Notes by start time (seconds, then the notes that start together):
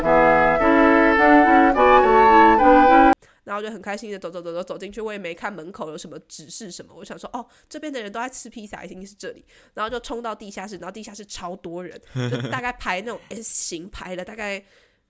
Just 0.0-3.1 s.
0.00 E3 B3 G#4 E5
0.59 C#4 E4 A4
1.16 D4 F#5
1.42 C#4 E4
1.74 B3 F#4 D5 G#5
2.01 A3 C#5 A5
2.28 E4
2.57 B3 D4 B4 G5
2.86 C#4 E4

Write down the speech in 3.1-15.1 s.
嗯然后就很开心的走走走走走进去，我也没看门口有什么指示什么，我想说哦，这边的人都在吃披萨，一定是这里。然后就冲到地下室，然后地下室超多人， 就大概排那种 S 型排了大概